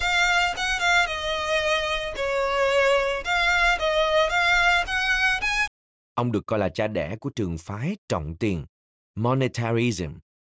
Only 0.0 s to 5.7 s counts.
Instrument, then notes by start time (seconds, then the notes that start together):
violin
0.00 F5
0.57 F#5
0.79 F5
1.06 D#5
2.16 C#5
3.24 F5
3.79 D#5
4.29 F5
4.86 F#5
5.41 G#5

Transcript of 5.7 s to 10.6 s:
Ông được coi là cha đẻ của trường phái trọng tiền, monetarism.